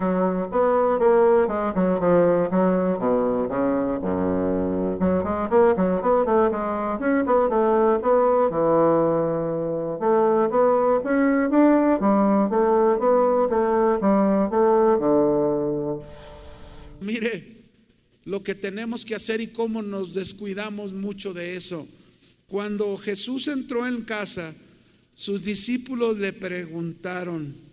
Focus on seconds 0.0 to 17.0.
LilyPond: \new Staff \with { instrumentName = "bassoon" } { \time 4/4 \tempo 4 = 120 fis4 b4 ais4 gis8 fis8 | f4 fis4 b,4 cis4 | fis,2 fis8 gis8 ais8 fis8 | b8 a8 gis4 cis'8 b8 a4 |
b4 e2. | a4 b4 cis'4 d'4 | g4 a4 b4 a4 | g4 a4 d2 | }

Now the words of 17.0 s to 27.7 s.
Mire lo que tenemos que hacer y cómo nos descuidamos mucho de eso. Cuando Jesús entró en casa, sus discípulos le preguntaron